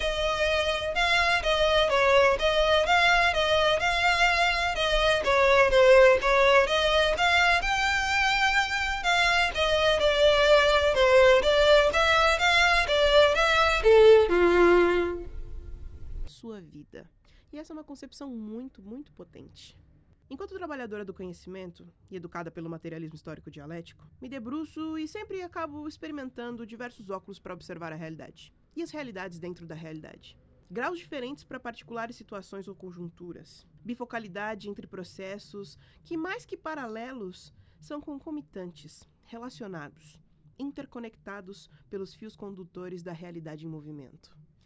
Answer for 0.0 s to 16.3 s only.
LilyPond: \new Staff \with { instrumentName = "violin" } { \time 4/4 \tempo 4 = 126 dis''2 f''4 dis''4 | cis''4 dis''4 f''4 dis''4 | f''2 dis''4 cis''4 | c''4 cis''4 dis''4 f''4 |
g''2. f''4 | dis''4 d''2 c''4 | d''4 e''4 f''4 d''4 | e''4 a'4 f'2 | }